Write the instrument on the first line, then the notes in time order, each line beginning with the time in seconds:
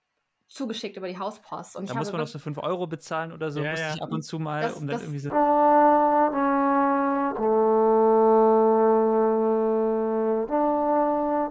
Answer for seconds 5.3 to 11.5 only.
trombone
5.30 D4
6.31 C#4
7.37 A3
10.48 D4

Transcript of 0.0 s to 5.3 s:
zugeschickt über die Hauspost. Und da muss man noch so 5 Euro bezahlen oder so, ja, musste ja. ich ab und zu mal, das, um dann das, irgendwie so.